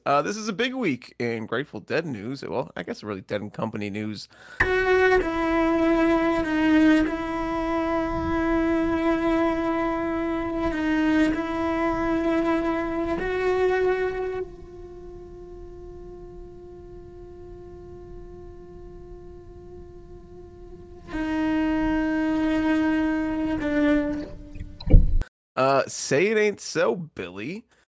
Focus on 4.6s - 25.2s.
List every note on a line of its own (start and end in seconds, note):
4.60 5.19 F#4
5.21 6.44 E4
6.44 7.05 D#4
7.07 10.71 E4
10.71 11.33 D#4
11.33 13.17 E4
13.19 14.39 F#4
14.39 21.12 F4
21.12 23.57 D#4
23.60 24.22 D4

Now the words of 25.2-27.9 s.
Uh, say it ain't so, Billy.